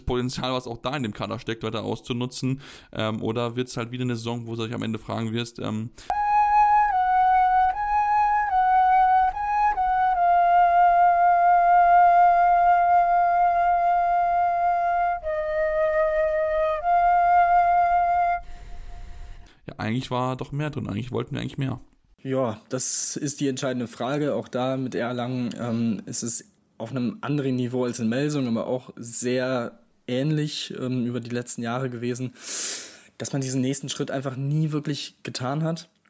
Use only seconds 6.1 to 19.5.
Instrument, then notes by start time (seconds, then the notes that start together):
flute
6.10 G#5
6.90 F#5
7.72 G#5
8.49 F#5
9.33 G#5
9.74 F#5
10.14 F5
15.21 D#5
16.80 F5